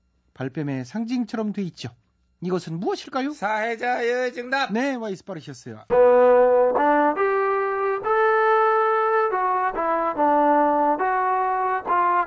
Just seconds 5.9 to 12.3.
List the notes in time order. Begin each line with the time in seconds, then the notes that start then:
5.90 B3
6.77 D4
7.16 G4
8.04 A4
9.31 F#4
9.74 E4
10.16 D4
10.98 F#4
11.88 F4